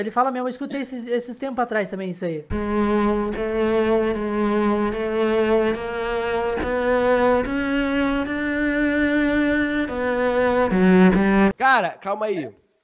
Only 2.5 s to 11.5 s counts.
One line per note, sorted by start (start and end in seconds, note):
2.50 3.33 G#3
3.36 4.14 A3
4.14 4.92 G#3
4.92 5.75 A3
5.75 6.57 A#3
6.62 7.45 B3
7.45 8.26 C#4
8.26 9.88 D4
9.88 10.70 B3
10.70 11.11 F#3
11.14 11.51 G3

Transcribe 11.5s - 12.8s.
Cara, calma aí.